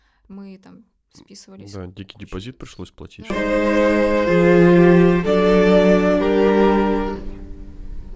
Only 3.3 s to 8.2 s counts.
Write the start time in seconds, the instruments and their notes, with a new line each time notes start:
3.30 cello G#3, viola D#4, violin C5
4.26 cello F3, viola F4, violin G#4
4.76 violin G4
5.23 cello F#3, viola D4, violin A4 D5
6.17 cello G3, violin G4 A#4